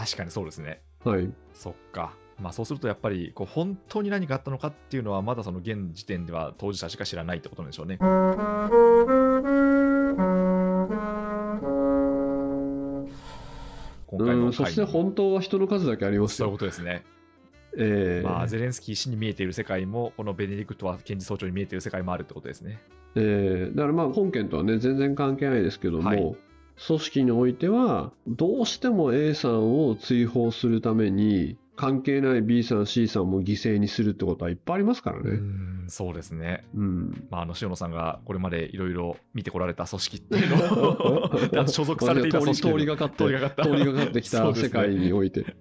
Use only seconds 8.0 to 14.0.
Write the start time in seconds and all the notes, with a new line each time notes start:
8.00 F#3
8.35 G#3
8.69 A#3
9.05 C4
9.41 C#4
10.17 F#3
10.88 G#3
11.60 C#3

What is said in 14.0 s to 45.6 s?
今回うん、そして本当は人の数だけありますそういうよ。ことですね。ええまあゼレンスキー氏に見えている世界もこのベネディクトは検事総長に見えている世界もあるってことですね。ええだからまあ本件とはね、全然関係ないですけども、はい 組織においては、どうしても A さんを追放するために、関係ない B さん、C さんも犠牲にするってことはいっぱいありますからうね。ん、そうですね。うん。まあ、あの塩野さんがこれまでいろいろ見てこられた組織っていうのを 所属されていた組織通りがかって、通りがかった通りがかってきた世界において。